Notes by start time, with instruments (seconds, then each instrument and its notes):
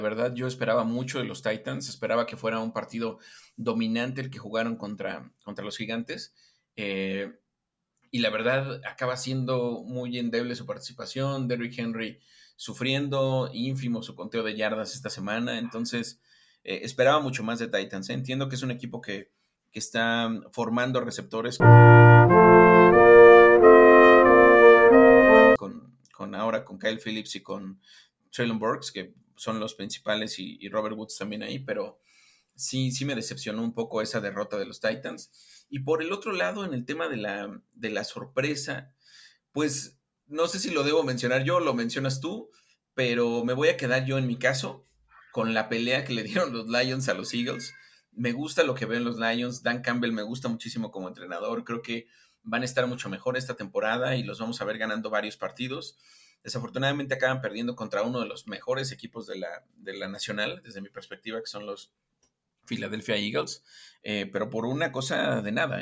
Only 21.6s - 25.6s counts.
21.60 tuba A#2, trombone D4, horn F4, trumpet A#4
22.26 tuba F3, trombone A3, trumpet C5
22.91 tuba A#3, trombone A#3, trumpet D5
23.58 tuba A3, trombone C4, trumpet D#5
24.24 tuba A#3, trumpet D5
24.59 trombone A#3
24.89 tuba C4, horn C5, trumpet D#5
25.25 trombone A3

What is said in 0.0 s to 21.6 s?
verdad, yo esperaba mucho de los Titans. Esperaba que fuera un partido dominante el que jugaron contra, contra los Gigantes. Eh, y la verdad acaba siendo muy endeble su participación. Derrick Henry sufriendo, ínfimo su conteo de yardas esta semana. Entonces, eh, esperaba mucho más de Titans. ¿eh? Entiendo que es un equipo que, está formando receptores